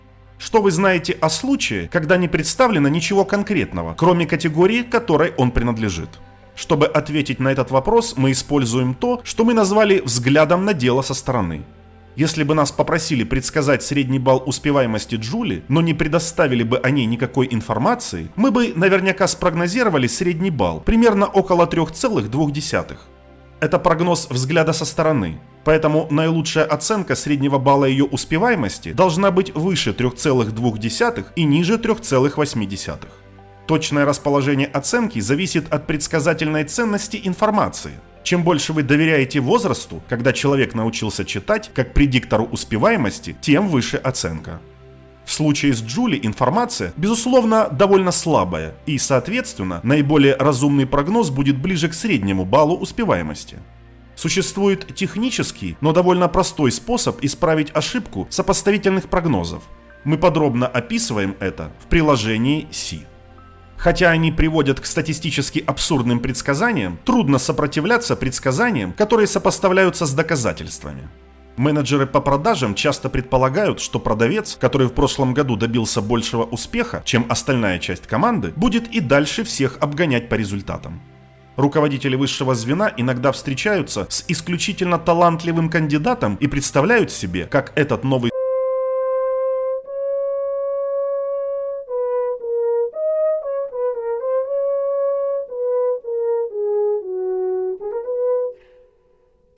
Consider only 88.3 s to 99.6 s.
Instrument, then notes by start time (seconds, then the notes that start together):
horn
88.30 C5
89.84 C#5
91.87 B4
92.40 A#4
92.93 D#5
93.42 C#5
93.71 B4
93.94 A#4
94.20 C5
94.44 C#5
95.48 B4
96.04 A#4
96.50 G#4
97.01 F#4
97.80 G#4
97.92 A#4
98.04 B4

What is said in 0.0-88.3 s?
что вы знаете о случае, когда не представлено ничего конкретного, кроме категории, которой он принадлежит? Чтобы ответить на этот вопрос, мы используем то, что мы назвали взглядом на дело со стороны. Если бы нас попросили предсказать средний балл успеваемости Джули, но не предоставили бы о ней никакой информации, мы бы наверняка спрогнозировали средний балл, примерно около 3,2. Это прогноз взгляда со стороны. Поэтому наилучшая оценка среднего балла ее успеваемости должна быть выше 3,2 и ниже 3,8. Точное расположение оценки зависит от предсказательной ценности информации. Чем больше вы доверяете возрасту, когда человек научился читать, как предиктору успеваемости, тем выше оценка. В случае с Джули информация, безусловно, довольно слабая, и, соответственно, наиболее разумный прогноз будет ближе к среднему баллу успеваемости. Существует технический, но довольно простой способ исправить ошибку сопоставительных прогнозов. Мы подробно описываем это в приложении C. Хотя они приводят к статистически абсурдным предсказаниям, трудно сопротивляться предсказаниям, которые сопоставляются с доказательствами. Менеджеры по продажам часто предполагают, что продавец, который в прошлом году добился большего успеха, чем остальная часть команды, будет и дальше всех обгонять по результатам. Руководители высшего звена иногда встречаются с исключительно талантливым кандидатом и представляют себе, как этот новый